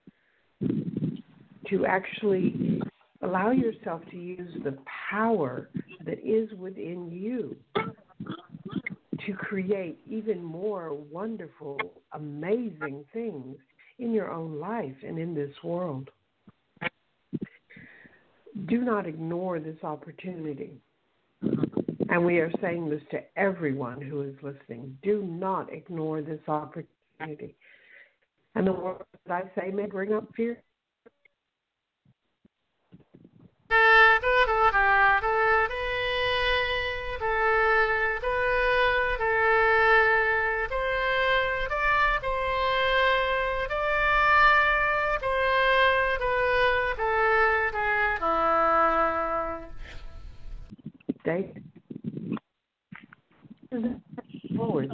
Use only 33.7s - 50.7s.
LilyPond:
\new Staff \with { instrumentName = "oboe" } { \time 4/4 \tempo 4 = 120 a'4 b'8 a'8 g'4 a'4 | b'2. a'4~ | a'4 b'2 a'4~ | a'2 c''2 |
d''4 c''2. | d''2. c''4~ | c''4 b'4. a'4. | gis'4 e'2. | }